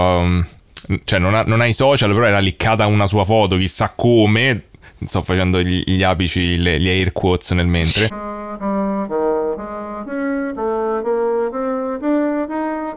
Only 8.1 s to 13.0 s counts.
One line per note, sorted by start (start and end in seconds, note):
8.10 8.58 G#3
8.59 9.08 G3
9.08 9.56 D#3
9.56 10.05 G#3
10.05 10.54 C#4
10.55 11.03 A3
11.03 11.51 A#3
11.51 12.00 C4
12.00 12.48 D4
12.48 12.96 D#4